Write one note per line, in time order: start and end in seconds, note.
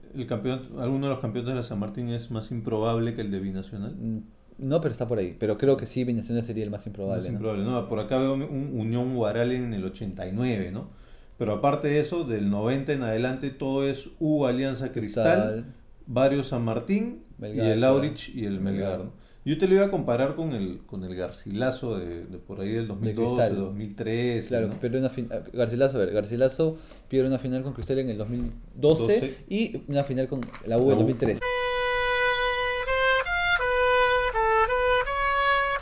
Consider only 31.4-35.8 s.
31.41 32.86 B4
32.86 33.23 C5
33.25 33.59 F5
33.59 34.32 B4
34.33 34.68 A4
34.68 35.04 B4
35.05 35.78 C#5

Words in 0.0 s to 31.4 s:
el campeón, alguno de los campeones de la San Martín es más improbable que el de Binacional? Mm, No, pero está por ahí. Pero creo que sí, Binacional sería el más improbable. Más ¿no? improbable, ¿no? Por acá veo un Unión Guaral en el 89, ¿no? Pero aparte de eso, del 90 en adelante, todo es U Alianza Cristal, varios San Martín Melgar, y el. Aurich y el Melgar. Yo te lo iba a comparar con el, con el Garcilaso de, de por ahí del 2012, Cristal. 2013. Claro, ¿no? pero una fin- Garcilaso, a ver, Garcilaso pierde una final con Cristal en el 2012 12. y una final con la U en La U 2003.